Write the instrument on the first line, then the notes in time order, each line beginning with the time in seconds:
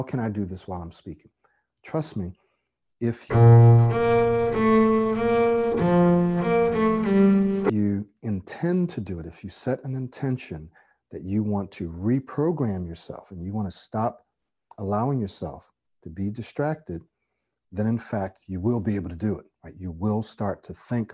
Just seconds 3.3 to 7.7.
double bass
3.31 A#2
3.91 A#3
4.54 A3
5.16 A#3
5.79 F3
6.42 A#3
6.74 A3
7.04 G3